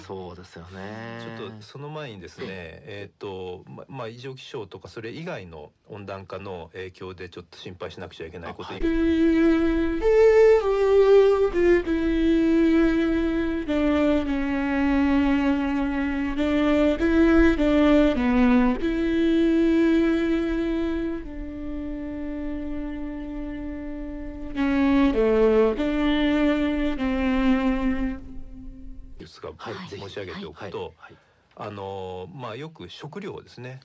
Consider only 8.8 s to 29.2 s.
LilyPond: \new Staff \with { instrumentName = "viola" } { \time 4/4 \tempo 4 = 99 e'2 a'4 g'4~ | g'8 f'8 e'2. | d'4 cis'2.~ | cis'8 d'4 e'4 d'4 b8~ |
b8 e'2.~ e'8~ | e'8 d'2.~ d'8~ | d'2 cis'4 a4 | d'2 c'2 | }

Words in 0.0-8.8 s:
そうですよね。ちょっとその前にですね、えっ、とままあ異常気象とかそれ以外の温暖化の影響でちょっと心配しなくちゃいけないことい。